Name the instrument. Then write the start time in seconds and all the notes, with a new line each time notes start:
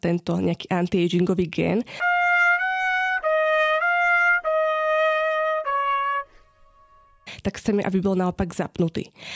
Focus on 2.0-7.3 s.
trumpet
2.00 F5
2.59 F#5
3.23 D#5
3.80 F5
4.44 D#5
5.64 C#5